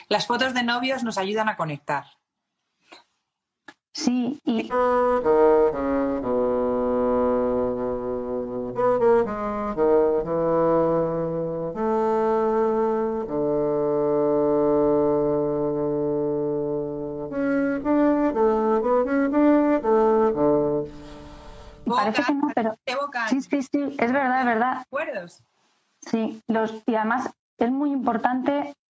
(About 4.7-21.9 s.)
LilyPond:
\new Staff \with { instrumentName = "bassoon" } { \time 4/4 \tempo 4 = 119 b4 dis4 cis4 b,4~ | b,1 | b8 ais8 gis4 dis4 e4~ | e2 a2~ |
a4 d2.~ | d1~ | d4 cis'4 d'4 a4 | b8 cis'8 d'4 a4 d4 | }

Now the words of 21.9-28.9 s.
Evocan, parece que no, pero sí, sí, sí, es verdad, es verdad. recuerdos. Sí, los, y además es muy importante